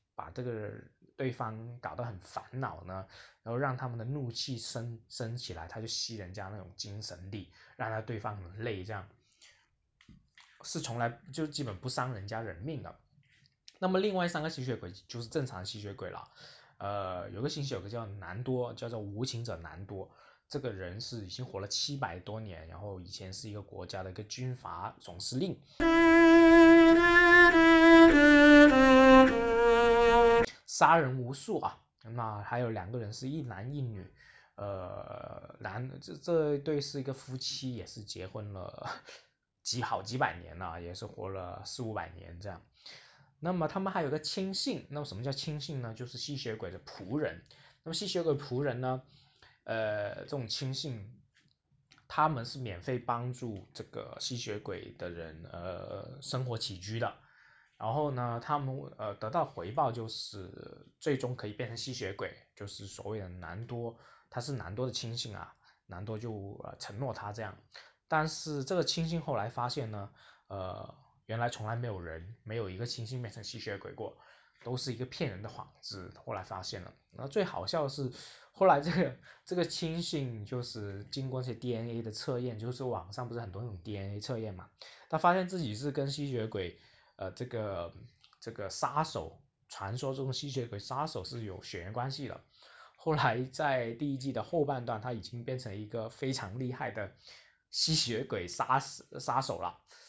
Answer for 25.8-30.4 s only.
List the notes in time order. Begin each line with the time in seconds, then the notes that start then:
25.80 E4
26.95 F4
27.52 E4
28.11 D4
28.69 C4
29.28 A#3